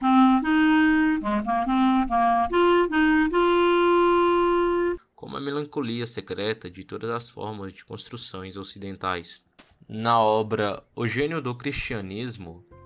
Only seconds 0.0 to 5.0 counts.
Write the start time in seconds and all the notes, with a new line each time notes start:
0.01 C4
0.41 D#4
1.21 G#3
1.45 A#3
1.66 C4
2.07 A#3
2.50 F4
2.88 D#4
3.30 F4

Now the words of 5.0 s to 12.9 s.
como a melancolia secreta de todas as formas de construções ocidentais. Na obra O Gênio do Cristianismo,